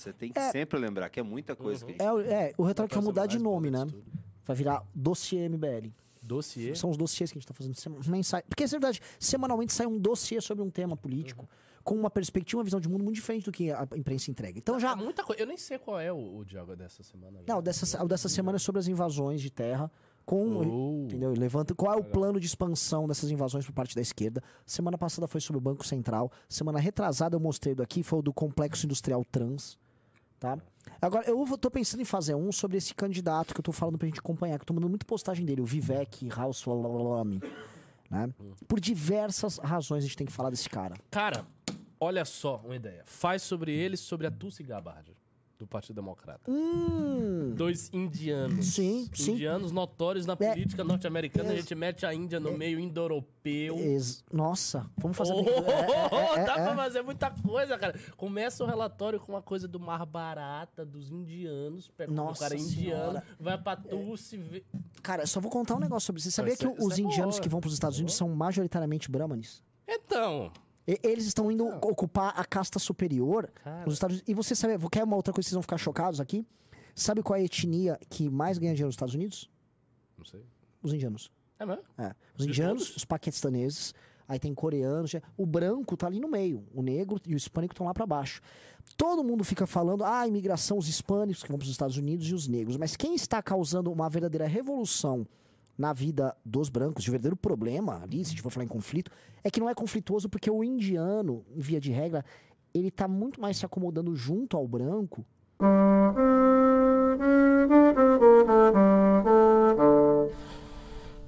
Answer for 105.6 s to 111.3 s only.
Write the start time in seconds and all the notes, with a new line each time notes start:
105.60 G3
106.14 C4
107.18 C#4
107.68 D4
107.95 C4
108.19 A#3
108.46 A3
108.72 G3
109.23 A3
109.75 D3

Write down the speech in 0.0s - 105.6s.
Você tem que É. sempre lembrar que é muita coisa que a gente... É, o- é, o retrato vai Vai mudar de nome, né? tudo. Vai virar dossiê MBL. Dossiê. São os dossiês que a gente tá fazendo mensais. Porque, é verdade, semanalmente sai um dossiê sobre um tema político, Uhum. com uma perspectiva, uma visão de mundo muito diferente do que a imprensa entrega. Então já. É muita coisa. Eu nem sei qual é o, o Diogo dessa semana. Não, dessa, o dessa semana é sobre as invasões de terra. Com, Oh. entendeu? Levanta qual é o plano de expansão dessas invasões por parte da esquerda. Semana passada foi sobre o Banco Central. Semana retrasada eu mostrei do aqui, foi o do Complexo Industrial Trans. Tá? Agora, eu tô pensando em fazer um sobre esse candidato que eu tô falando pra gente acompanhar, que eu tô mandando muita postagem dele, o Vivek Rauswalami. Né? Por diversas razões a gente tem que falar desse cara. Cara, olha só uma ideia. Faz sobre ele, sobre a Tulsi Gabbard, do Partido Democrata. Hum. Dois indianos. Sim, sim. Indianos notórios na É. política norte-americana. A É. gente mete a Índia no meio indo-europeu. Nossa, vamos fazer. Oh, É, é, é, dá é, pra é. fazer muita coisa, cara. Começa o relatório com uma coisa do mar barata, dos indianos. Pega Nossa o cara indiano, vai pra Tulsi. vê- Cara, só vou contar um negócio sobre isso. Você sabia que é- os é indianos boa. que vão para os Estados Unidos são majoritariamente brahmanes? Então, Eles estão indo ocupar a casta superior Cara. nos Estados Unidos. E você sabe, quer uma outra coisa que vocês vão ficar chocados aqui? Sabe qual é a etnia que mais ganha dinheiro nos Estados Unidos? não sei. Os indianos. É mesmo? É. Os indianos, os paquistaneses, aí tem coreanos. já- O branco tá ali no meio. O negro e o hispânico estão lá para baixo. Todo mundo fica falando, ah, a imigração, os hispânicos que vão para os Estados Unidos e os negros. Mas quem está causando uma verdadeira revolução na vida dos brancos, de verdadeiro problema ali, se a gente for falar em conflito, é que não é conflituoso porque o indiano, em via de regra, ele tá muito mais se acomodando junto ao branco